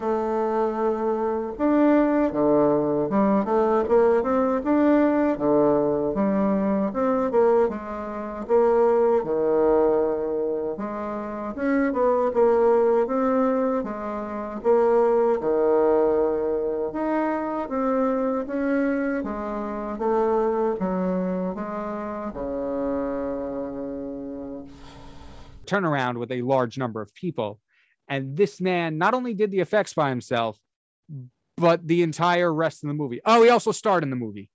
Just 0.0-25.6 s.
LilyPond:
\new Staff \with { instrumentName = "bassoon" } { \time 4/4 \tempo 4 = 78 a2 d'4 d4 | g8 a8 ais8 c'8 d'4 d4 | g4 c'8 ais8 gis4 ais4 | dis2 gis4 cis'8 b8 |
ais4 c'4 gis4 ais4 | dis2 dis'4 c'4 | cis'4 gis4 a4 fis4 | gis4 cis2. | }